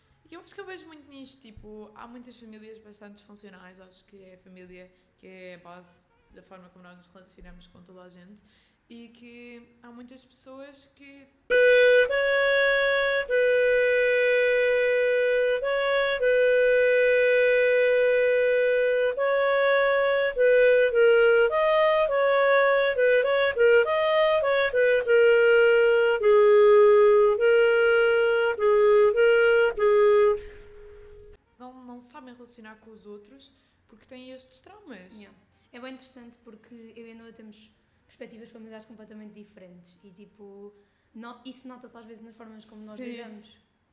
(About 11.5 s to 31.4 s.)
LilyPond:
\new Staff \with { instrumentName = "clarinet" } { \time 4/4 \tempo 4 = 102 b'4 cis''2 b'4~ | b'2. cis''4 | b'1~ | b'4 cis''2 b'4 |
ais'4 dis''4 cis''4. b'8 | cis''8 ais'8 dis''4 cis''8 b'8 ais'4~ | ais'4 gis'2 ais'4~ | ais'4 gis'4 ais'4 gis'4 | }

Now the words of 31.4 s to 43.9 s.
não, não sabem relacionar com os outros porque têm estes traumas. Yeah. É bem interessante porque eu e a Noa temos perspectivas familiares completamente diferentes e tipo, no, isso nota-se às vezes nas formas como nós Sim. lidamos